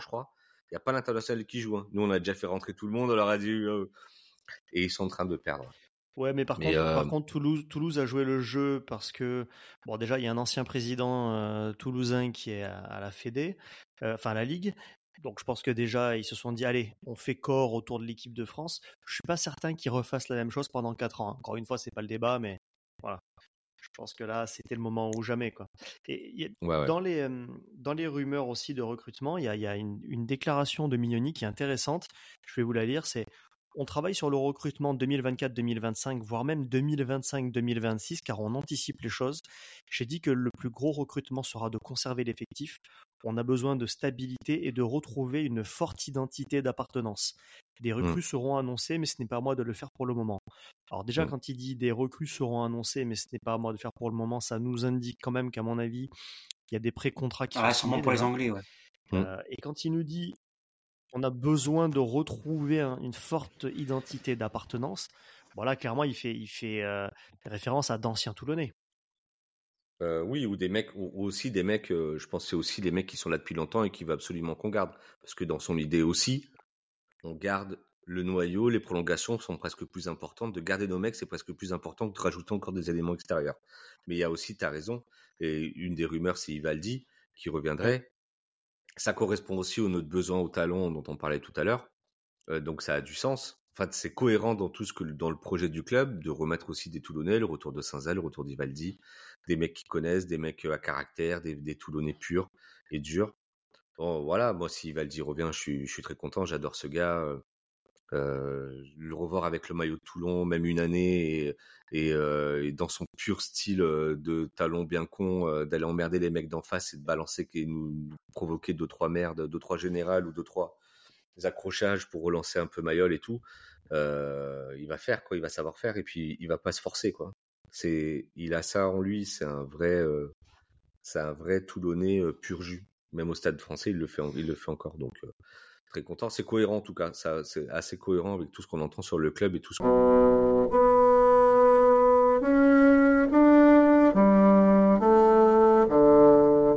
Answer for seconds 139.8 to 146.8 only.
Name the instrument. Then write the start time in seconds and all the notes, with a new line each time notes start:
bassoon
139.80 B2
140.71 B3
142.40 C#4
143.31 D4
144.14 G3
144.99 A3
145.89 D3